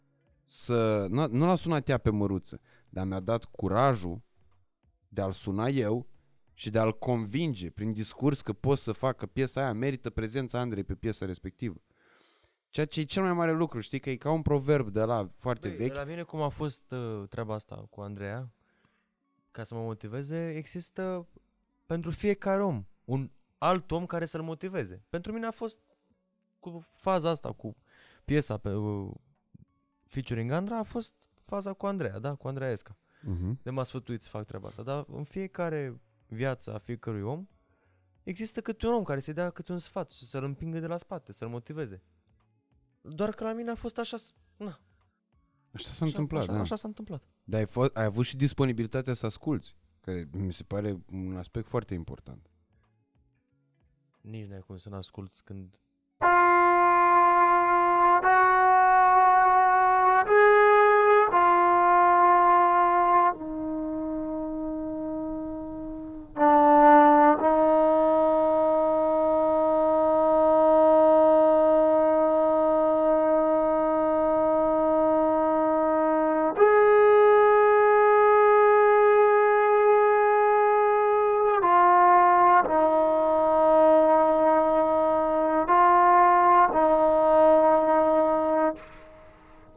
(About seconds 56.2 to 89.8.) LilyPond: \new Staff \with { instrumentName = "trombone" } { \time 4/4 \tempo 4 = 59 f'2 fis'2 | gis'4 f'2 dis'4~ | dis'2 d'4 dis'4~ | dis'1~ |
dis'1 | gis'1~ | gis'4 f'4 dis'2~ | dis'4 f'4 dis'2 | }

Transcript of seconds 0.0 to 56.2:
să... Nu, nu l-a sunat ea pe măruță, dar mi-a dat curajul de a-l suna eu și de a-l convinge prin discurs că pot să facă piesa aia, merită prezența Andrei pe piesa respectivă. Ceea ce e cel mai mare lucru, știi, că e ca un proverb de la foarte Băi, vechi. La mine cum a fost uh, treaba asta cu Andreea, ca să mă motiveze, există pentru fiecare om un alt om care să-l motiveze. Pentru mine a fost cu faza asta, cu piesa pe uh, featuring Andra, a fost faza cu Andreea, da, cu Andreea Esca. Uh-huh. De m-a sfătuit să fac treaba asta, dar în fiecare viață a fiecărui om există câte un om care să-i dea câte un sfat și să-l împingă de la spate, să-l motiveze. Doar că la mine a fost așa, s- na, Așa s-a întâmplat, așa, da. așa s-a întâmplat. Dar ai, fost, ai avut și disponibilitatea să asculți, care mi se pare un aspect foarte important. Nici n-ai cum să n-asculți când